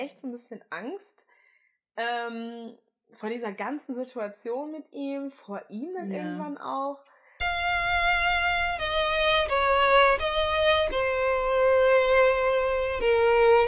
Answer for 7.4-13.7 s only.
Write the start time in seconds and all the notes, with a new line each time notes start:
7.40 F5
8.78 D#5
9.48 C#5
10.19 D#5
10.91 C5
13.00 A#4